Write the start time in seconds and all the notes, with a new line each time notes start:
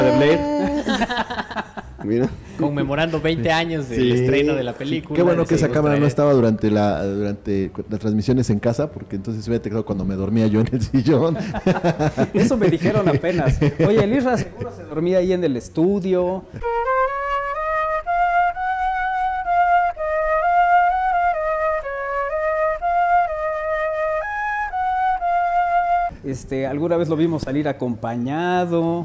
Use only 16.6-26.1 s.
16.62 A#4
16.84 C5
17.07 C#5
17.54 D#5
18.05 F5
18.53 F#5
19.44 F5
19.96 D#5
20.42 F5
20.89 F#5
21.12 F5
21.33 D#5
21.83 C#5
22.29 D#5
22.80 F5
23.27 D#5
24.21 G#5
24.70 F#5
25.19 F5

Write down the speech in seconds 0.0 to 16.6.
de Blair. Mira conmemorando 20 años del estreno de la película. Qué bueno que esa cámara no estaba durante la durante las transmisiones en casa, porque entonces se hubiera quedado cuando me dormía yo en el sillón. Eso me dijeron apenas. Oye, el Isra seguro se dormía ahí en el estudio.